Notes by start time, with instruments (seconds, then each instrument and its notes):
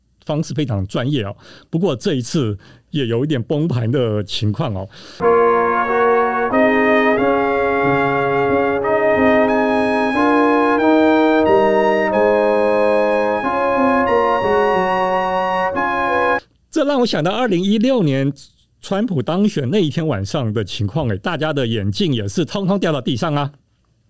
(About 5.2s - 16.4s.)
5.20 tuba A#3, trombone F4, horn A#4, trumpet C#5
5.87 trombone F#4
6.50 tuba C4, trombone D#4, horn G#4, trumpet D#5
7.16 trombone C#4, tuba C#4, trumpet F5
7.83 tuba C#3
8.49 tuba C#4
8.81 trombone D#4, trumpet D#5
9.15 tuba C4
9.48 trumpet G#5
10.13 tuba D4, trombone F4, horn A#4
10.77 tuba D#4, trombone D#4, trumpet G5
11.45 tuba G3, trumpet A#5
12.10 tuba G#3, horn C5, trumpet G#5
13.43 tuba C#4, trombone F4, horn C#5
13.75 tuba C4
14.06 tuba A#3, trumpet A#5
14.42 tuba G#3, trombone F#4
14.73 tuba F#3
15.74 tuba C#4, trombone F4, trumpet G#5
16.07 horn B4